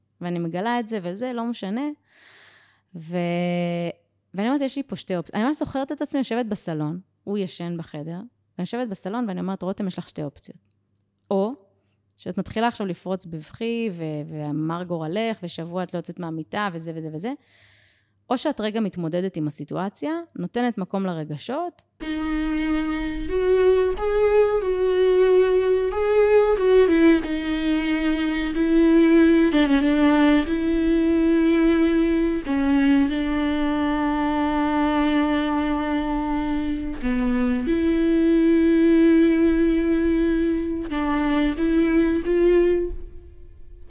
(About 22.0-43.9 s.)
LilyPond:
\new Staff \with { instrumentName = "viola" } { \time 4/4 \tempo 4 = 92 dis'2 fis'4 gis'4 | fis'2 gis'4 fis'8 e'8 | dis'2 e'4. d'16 cis'16 | d'4 e'2. |
cis'4 d'2.~ | d'2. b4 | e'1~ | e'4 d'4 e'4 f'4 | }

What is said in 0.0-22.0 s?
ואני מגלה את זה וזה, לא משנה. ו... ואני אומרת, יש לי פה שתי אופציות. אני ממש זוכרת את עצמי יושבת בסלון, הוא ישן בחדר, ואני יושבת בסלון ואני אומרת, רותם, יש לך שתי אופציות. או שאת מתחילה עכשיו לפרוץ בבכי, ואמר גורלך, ושבוע את לא יוצאת מהמיטה, וזה וזה וזה, או שאת רגע מתמודדת עם הסיטואציה, נותנת מקום לרגשות,